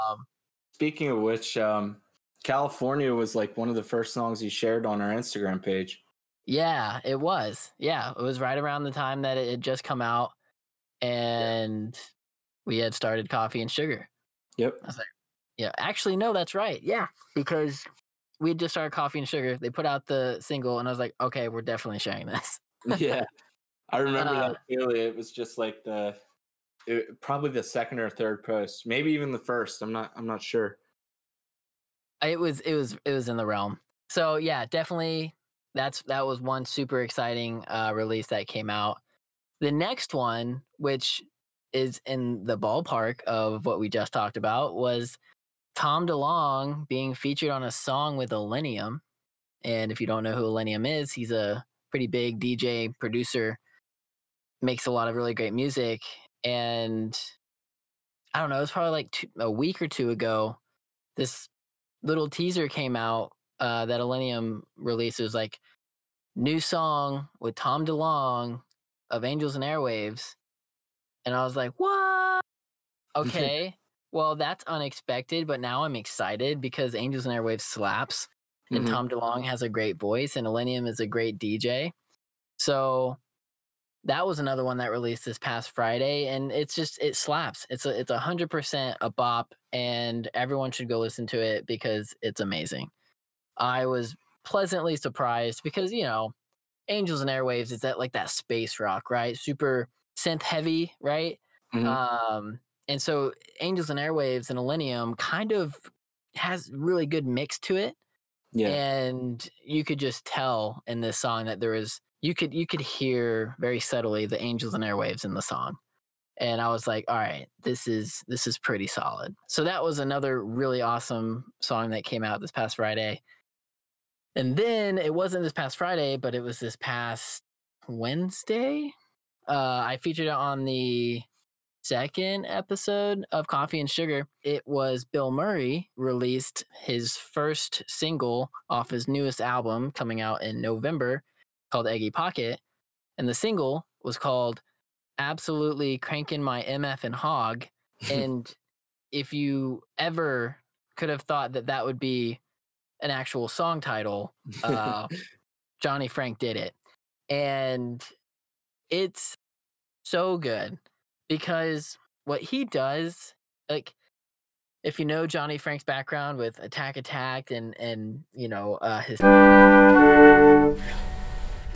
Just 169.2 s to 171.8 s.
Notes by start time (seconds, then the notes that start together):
169.20 G3 D4 G4 B4
169.93 D3 F#4 A4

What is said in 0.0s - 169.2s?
Um, Speaking of which, um, California was like one of the first songs you shared on our Instagram page. yeah, it was. Yeah, it was right around the time that it had just come out and we had started Coffee and Sugar. Yep. I was like, yeah, actually, no, that's right. Yeah, because we had just started Coffee and Sugar. They put out the single, and I was like, okay, we're definitely sharing this. yeah. I remember Uh, that clearly. It was just like the it, probably the second or third post, maybe even the first. I'm not. I'm not sure. It was, it was, it was in the realm. So yeah, definitely. That's that was one super exciting uh, release that came out. The next one, which is in the ballpark of what we just talked about, was Tom DeLonge being featured on a song with Illenium. And if you don't know who Illenium is, he's a pretty big DJ producer, makes a lot of really great music. And I don't know, it was probably like two, a week or two ago. This little teaser came out uh, that. It was like new song with Tom DeLonge of Angels and Airwaves. And I was like, what? Okay. well, that's unexpected, but now I'm excited because Angels and Airwaves slaps and Mhm. Tom DeLonge has a great voice and Illenium is a great DJ. So that was another one that released this past Friday and it's just it slaps. It's a it's a hundred percent a bop and everyone should go listen to it because it's amazing. I was pleasantly surprised because, you know, Angels and Airwaves is that like that space rock, right? Super synth heavy, right? Mhm. Um, and so Angels and Airwaves and Illenium kind of has really good mix to it. yeah. And you could just tell in this song that there was you could you could hear very subtly the Angels and Airwaves in the song. And I was like, all right, this is this is pretty solid. So that was another really awesome song that came out this past Friday. And then it wasn't this past Friday, but it was this past Wednesday. Uh, I featured it on the second episode of Coffee and Sugar. It was Bilmuri released his first single off his newest album coming out in November called Eggy Pocket. And the single was called Absolutely Cranking My MF and Hog. And if you ever could have thought that that would be an actual song title, uh, Johnny Franck did it. And it's so good because what he does, like, if you know Johnny Franck's background with Attack Attack and and you know uh, his